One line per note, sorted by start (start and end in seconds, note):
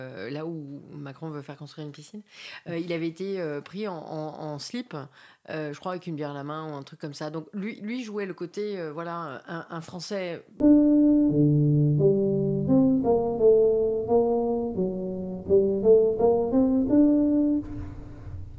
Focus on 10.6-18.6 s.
10.60 11.29 D4
11.29 11.98 D3
11.98 12.67 G3
12.67 13.02 C4
13.04 13.38 A#3
13.38 14.07 A3
14.07 14.75 A#3
14.75 15.45 F#3
15.48 15.83 G3
15.83 16.18 A3
16.18 16.51 A#3
16.51 16.86 C4
16.89 17.58 D4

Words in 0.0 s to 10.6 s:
là où Macron veut faire construire une piscine, il avait été pris en, en, en slip, je crois avec une bière à la main ou un truc comme ça. Donc lui, lui jouait le côté, voilà, un, un, Français,